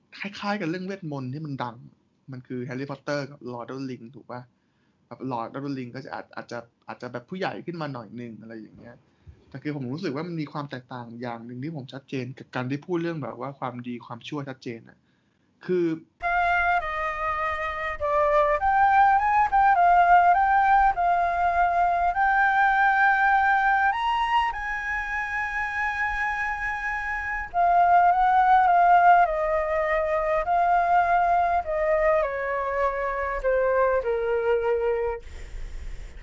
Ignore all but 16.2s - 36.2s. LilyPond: \new Staff \with { instrumentName = "flute" } { \time 4/4 \tempo 4 = 101 f''4 dis''2 d''4 | g''4 gis''8 g''8 f''4 g''4 | f''2 g''2~ | g''4 ais''4 gis''2~ |
gis''2. f''4 | fis''4 f''4 dis''2 | f''2 dis''4 cis''4~ | cis''4 c''4 ais'2 | }